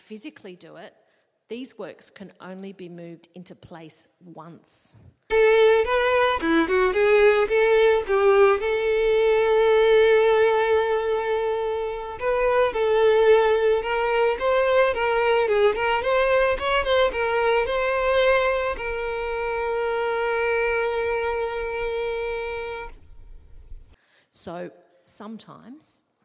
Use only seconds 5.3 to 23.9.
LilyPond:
\new Staff \with { instrumentName = "violin" } { \time 4/4 \tempo 4 = 109 a'4 b'4 e'8 fis'8 gis'4 | a'4 g'4 a'2~ | a'1~ | a'8 b'4 a'2 ais'8~ |
ais'8 c''4 ais'4 gis'8 ais'8 c''8~ | c''8 cis''8 c''8 ais'4 c''4.~ | c''8 ais'2.~ ais'8~ | ais'1 | }